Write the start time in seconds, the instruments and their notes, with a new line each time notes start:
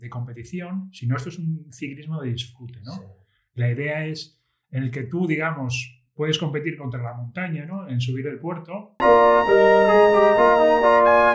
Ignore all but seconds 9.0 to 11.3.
9.00 tuba A#3, trombone F4, horn D5, trumpet A#5
9.47 tuba G3, trombone A#4, horn D#5
9.87 tuba G#3, trombone G#4
10.14 trombone G4
10.36 tuba A#3, trombone F4
10.59 trombone D#4
10.80 trombone F4, horn D5
11.04 trumpet G#5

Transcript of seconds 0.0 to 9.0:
de, competición, sino esto es un ciclismo de disfrute, ¿no? La idea es en el que tú, digamos, puedes competir contra la montaña, ¿no? En subir el puerto,